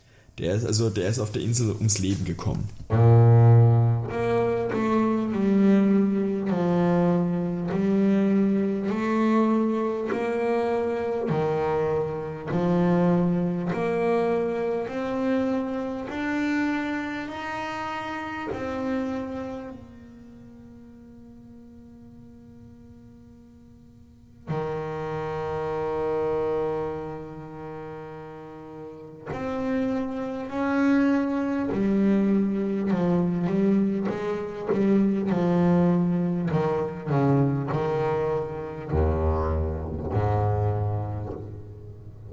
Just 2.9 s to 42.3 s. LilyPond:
\new Staff \with { instrumentName = "double bass" } { \time 4/4 \tempo 4 = 50 ais,4 ais8 a8 g4 f4 | g4 a4 ais4 dis4 | f4 ais4 c'4 d'4 | dis'4 c'4 ais2~ |
ais2 dis2~ | dis2 c'4 cis'4 | g4 f8 g8 gis8 g8 f4 | dis8 cis8 dis4 dis,4 gis,4 | }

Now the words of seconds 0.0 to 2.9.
Der ist, also, der ist auf der Insel ums Leben gekommen.